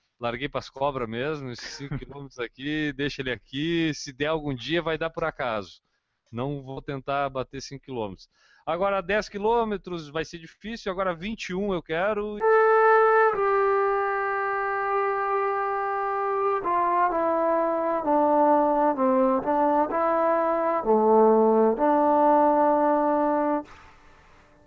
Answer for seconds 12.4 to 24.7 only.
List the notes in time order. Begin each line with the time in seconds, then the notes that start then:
12.40 A4
13.34 G4
16.64 F4
17.10 E4
18.03 D4
18.95 C4
19.42 D4
19.90 E4
20.84 A3
21.77 D4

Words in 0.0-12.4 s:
larguei pras cobras mesmo. Esses 5 km aqui, deixa ele aqui. Se der algum dia, vai dar por acaso. Não vou tentar bater 5 km. Agora 10 quilômetros vai ser difícil, agora 21 eu quero